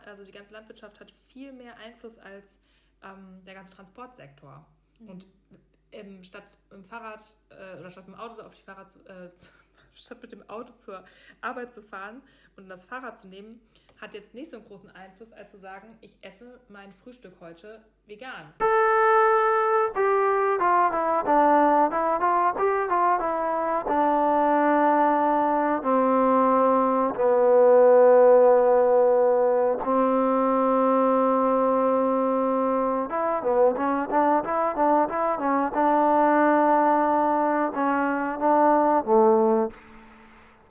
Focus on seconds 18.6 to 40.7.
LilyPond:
\new Staff \with { instrumentName = "trombone" } { \time 4/4 \tempo 4 = 91 a'2 g'4 f'8 e'8 | d'4 e'8 f'8 g'8 f'8 e'4 | d'2. c'4~ | c'4 b2.~ |
b4 c'2.~ | c'2 e'8 b8 cis'8 d'8 | e'8 d'8 e'8 cis'8 d'2~ | d'4 cis'4 d'4 a4 | }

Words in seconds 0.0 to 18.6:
also die ganze Landwirtschaft hat viel mehr Einfluss als ähm, der ganze Transportsektor. Mhm. Und ähm, statt im Fahrrad äh, oder statt mit dem Auto auf die Fahrrad, äh, statt mit dem Auto zur Arbeit zu fahren und das Fahrrad zu nehmen, hat jetzt nicht so einen großen Einfluss, als zu sagen, ich esse mein Frühstück heute vegan